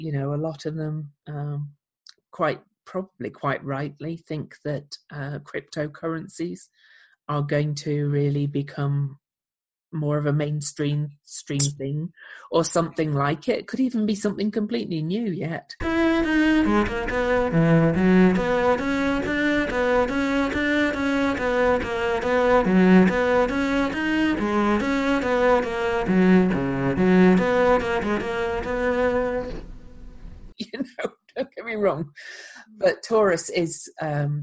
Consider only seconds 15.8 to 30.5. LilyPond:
\new Staff \with { instrumentName = "cello" } { \time 4/4 \tempo 4 = 140 e'4 dis'4 gis8 ais8 b4 | e4 fis4 b4 cis'4 | d'4 b4 cis'4 d'4 | cis'4 b4 ais4 b4 |
fis4 b4 cis'4 dis'4 | gis4 cis'4 b4 ais4 | fis4 cis4 fis4 b4 | ais8 gis8 ais4 b2 | }